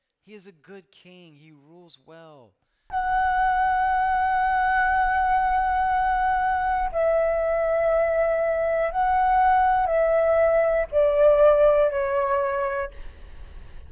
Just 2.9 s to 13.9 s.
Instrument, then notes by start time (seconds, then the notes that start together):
flute
2.90 F#5
6.91 E5
8.91 F#5
9.86 E5
10.91 D5
11.90 C#5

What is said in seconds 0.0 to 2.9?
He is a good king. He rules well.